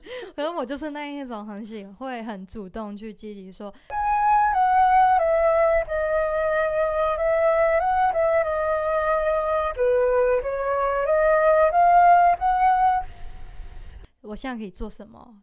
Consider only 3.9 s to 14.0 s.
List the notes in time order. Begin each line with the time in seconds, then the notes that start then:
3.90 G#5
4.53 F#5
5.18 E5
5.87 D#5
7.17 E5
7.80 F#5
8.13 E5
8.43 D#5
9.76 B4
10.42 C#5
11.06 D#5
11.71 F5
12.38 F#5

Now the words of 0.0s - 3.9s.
可是我就是那一种很喜会很主动去积极说。